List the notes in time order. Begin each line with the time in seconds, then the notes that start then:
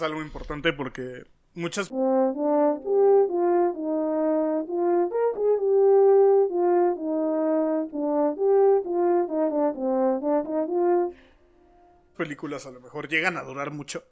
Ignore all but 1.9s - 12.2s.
1.90 C4
2.34 D4
2.84 G4
3.28 F4
3.73 D#4
4.68 F4
5.11 A#4
5.35 G#4
5.57 G4
6.49 F4
6.95 D#4
7.92 D4
8.36 G4
8.84 F4
9.28 D#4
9.50 D4
9.75 C4
10.21 D4
10.44 D#4
10.67 F4